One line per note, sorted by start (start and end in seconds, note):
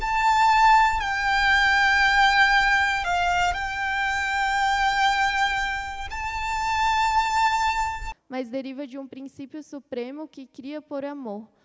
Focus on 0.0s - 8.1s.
0.00 1.00 A5
1.00 3.04 G5
3.04 3.53 F5
3.53 6.07 G5
6.10 8.12 A5